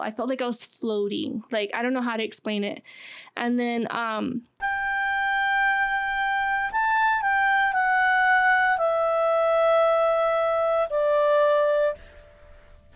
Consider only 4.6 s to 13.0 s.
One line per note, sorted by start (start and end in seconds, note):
4.60 6.71 G5
6.71 7.21 A5
7.21 7.72 G5
7.72 8.77 F#5
8.77 10.88 E5
10.89 11.94 D5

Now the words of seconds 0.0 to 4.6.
I felt like I was floating. Like I don't know how to explain it. And then um